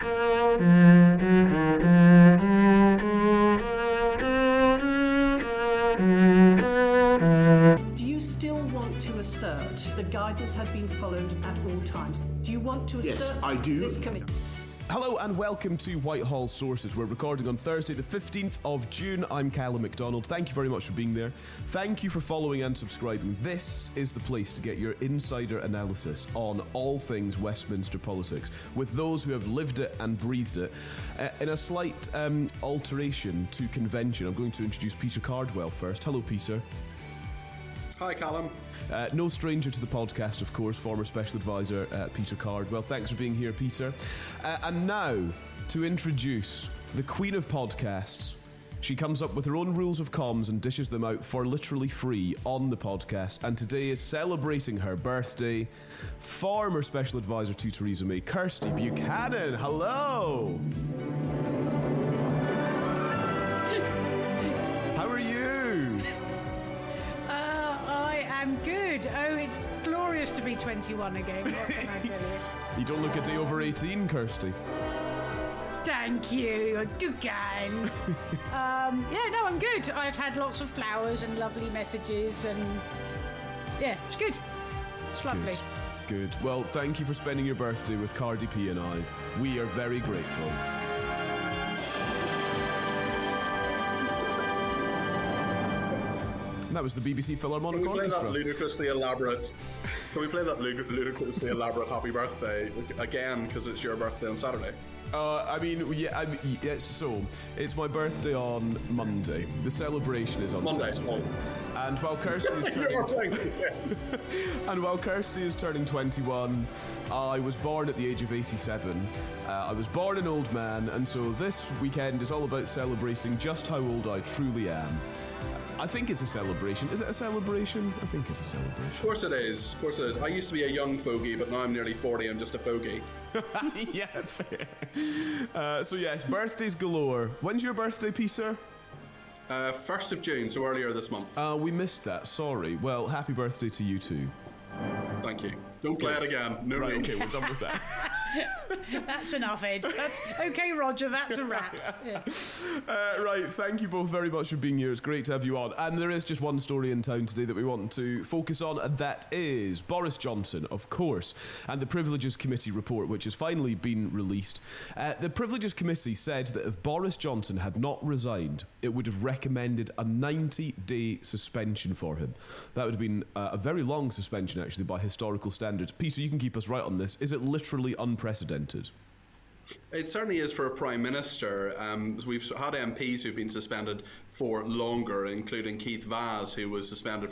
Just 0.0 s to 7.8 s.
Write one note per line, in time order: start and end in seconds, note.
0.01 0.59 A#3
0.59 1.19 F3
1.20 1.50 F#3
1.50 1.80 D#3
1.82 2.38 F3
2.38 2.98 G3
3.00 3.59 G#3
3.59 4.19 A#3
4.21 4.79 C4
4.79 5.39 C#4
5.41 5.98 A#3
5.98 6.58 F#3
6.61 7.19 B3
7.19 7.77 E3